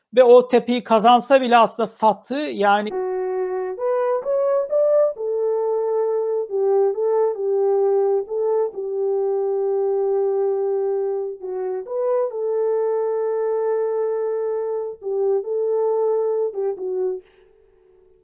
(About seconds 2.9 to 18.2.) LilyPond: \new Staff \with { instrumentName = "horn" } { \time 4/4 \tempo 4 = 134 fis'2 b'4 cis''4 | d''4 a'2. | g'4 a'4 g'2 | a'4 g'2.~ |
g'2. fis'4 | b'4 a'2.~ | a'2. g'4 | a'2~ a'8 g'8 fis'4 | }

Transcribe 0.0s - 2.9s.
Ve o tepeyi kazansa bile aslında sattı yani